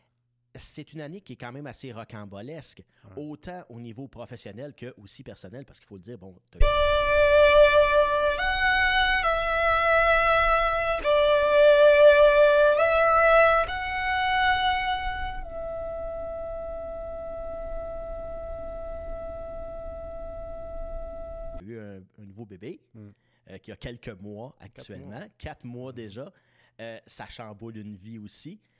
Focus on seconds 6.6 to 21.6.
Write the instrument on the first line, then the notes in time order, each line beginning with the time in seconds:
violin
6.61 D5
8.38 F#5
9.23 E5
11.03 D5
12.78 E5
13.67 F#5
15.42 E5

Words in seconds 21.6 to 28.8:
eu un, nouveau bébé mm. euh, qui a quelques mois actuellement, quatre mois, mm. déjà. ça chamboule une vie aussi